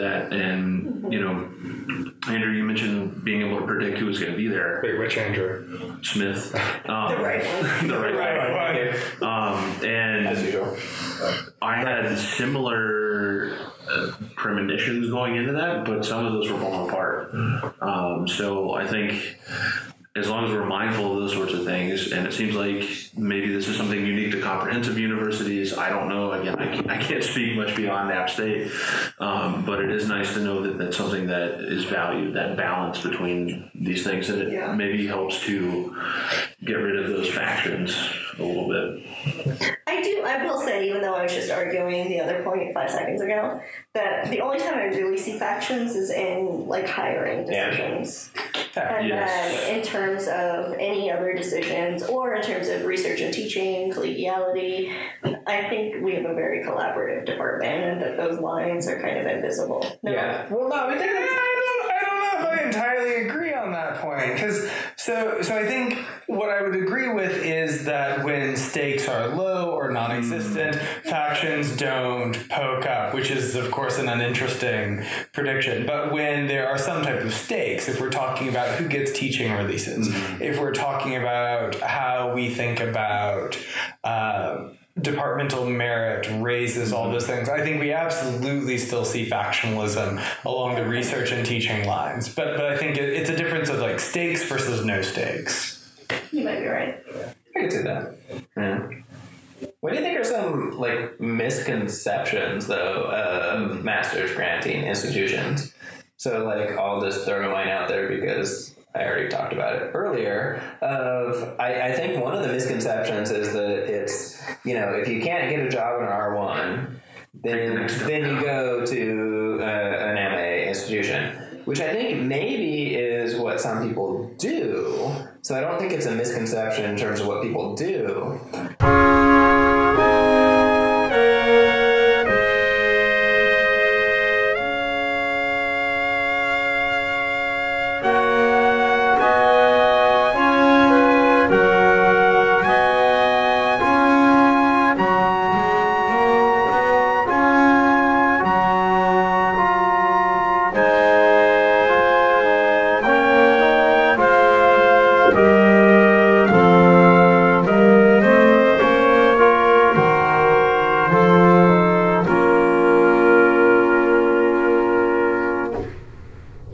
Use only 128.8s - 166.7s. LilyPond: <<
  \new Staff \with { instrumentName = "trumpet" } { \time 4/4 \tempo 4 = 52 cis''4 gis''4 fis''4 dis''4~ | dis''4 f''2. | fis''4 gis''2 fis''4 | gis''2 ais''2 |
gis''4 ais''2 gis''4~ | gis''4 g''4 f''4 dis''4 | f''4 dis''4 cis''4 c''4~ | c''4 ais'2. | }
  \new Staff \with { instrumentName = "clarinet" } { \time 4/4 gis'2 cis''4 c''4~ | c''4 cis''2.~ | cis''4 dis''4 cis''8 b'8 ais'4 | dis''4 cis''2.~ |
cis''2. c''4~ | c''4 cis''4 c''4 ais'4 | a'4 ais'8 c''4 ais'4. | a'4 f'2. | }
  \new Staff \with { instrumentName = "trombone" } { \time 4/4 f'4 dis'4 ais'4 gis'4~ | gis'1 | fis'2 f'4 fis'4~ | fis'4 f'4 fis'2 |
f'4 fis'4 f'4 dis'4 | f'8 dis'8 cis'8 dis'8 f'4 g'4 | c'4 ais8 c'8 cis'8 f'8 fis'4 | f'8 dis'8 cis'2. | }
  \new Staff \with { instrumentName = "double bass" } { \time 4/4 cis'4 c'4 ais4 gis4~ | gis4 cis'2. | ais4 b4 cis'4 fis4 | b4 cis'4 fis8 gis8 ais8 b8 |
cis'4 fis2 gis4~ | gis4 ais4 gis4 g4 | f4 g8 a8 ais4 dis4 | f4 ais2. | }
>>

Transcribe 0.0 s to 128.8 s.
And you know, Andrew, you mentioned being able to predict who was going to be there. Wait, which Andrew? Smith, um, The right one. the right, Right, one. Um, and As usual. I had similar uh, premonitions going into that, but some of those were falling apart. Um, so I think as long as we're mindful of those sorts of things, and it seems like maybe this is something unique to comprehensive universities. I don't know. Again, I can't, I can't speak much beyond App State, um, but it is nice to know that that's something that is valued, that balance between these things, and it Yeah. maybe helps to get rid of those factions a little bit. I do. I will say, even though I was just arguing the other point five seconds ago, that the only time I really see factions is in like hiring decisions, Yeah. decisions, and Yes. then in terms of any other decisions, or in terms of research and teaching, collegiality. I think we have a very collaborative department, and that those lines are kind of invisible. No? Yeah. Well, no, I think I that's don't, I don't know if I entirely agree on that point because so so I think what I would agree with is that when stakes are low or non-existent, factions don't poke up, which is of course an uninteresting prediction. But when there are some type of stakes, if we're talking about who gets teaching releases, if we're talking about how we think about um, departmental merit raises all those things. I think we absolutely still see factionalism along the research and teaching lines, but but I think it, it's a difference of like stakes versus no stakes. You might be right. I could see that. Yeah. What do you think are some like misconceptions though of masters granting institutions? So like I'll just throw mine out there because I already talked about it earlier. Of I, I think one of the misconceptions is that it's you know if you can't get a job in R one, then then you go to uh, an MA institution, which I think maybe is what some people do. So I don't think it's a misconception in terms of what people do.